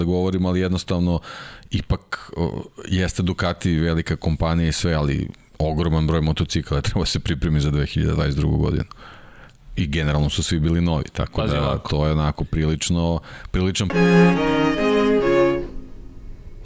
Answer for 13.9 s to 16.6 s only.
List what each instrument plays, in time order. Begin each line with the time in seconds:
13.90 cello F3, viola C#4, violin G#4 G#5
14.35 cello D#3, violin A#4 D#5
14.75 cello G#3, viola C4, violin G#4
15.19 cello C#3, viola F4, violin C#5